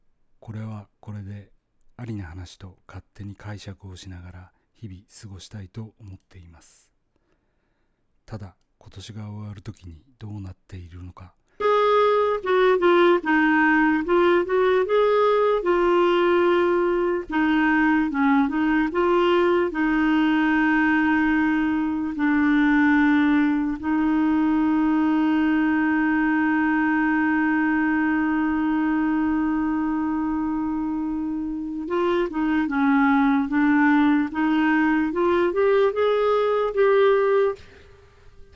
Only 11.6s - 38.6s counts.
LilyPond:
\new Staff \with { instrumentName = "clarinet" } { \time 4/4 \tempo 4 = 74 gis'4 fis'8 f'8 dis'4 f'8 fis'8 | gis'4 f'2 dis'4 | cis'8 dis'8 f'4 dis'2~ | dis'4 d'2 dis'4~ |
dis'1~ | dis'1~ | dis'4 f'8 dis'8 cis'4 d'4 | dis'4 f'8 g'8 gis'4 g'4 | }